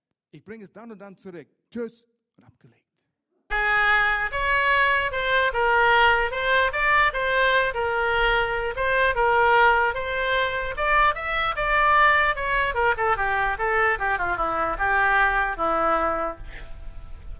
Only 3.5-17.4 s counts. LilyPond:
\new Staff \with { instrumentName = "oboe" } { \time 4/4 \tempo 4 = 149 gis'2 cis''2 | c''4 ais'2 c''4 | d''4 c''4. ais'4.~ | ais'4 c''4 ais'2 |
c''2 d''4 e''4 | d''2 cis''4 ais'8 a'8 | g'4 a'4 g'8 f'8 e'4 | g'2 e'2 | }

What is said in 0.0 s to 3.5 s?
ich bringe es dann und dann zurück. Tschüss. Und abgelegt.